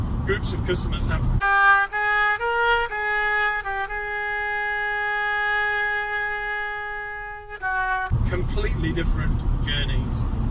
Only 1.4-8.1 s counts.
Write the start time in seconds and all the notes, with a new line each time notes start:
1.40 G4
1.91 G#4
2.39 A#4
2.89 G#4
3.64 G4
3.87 G#4
7.60 F#4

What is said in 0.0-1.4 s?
groups of customers have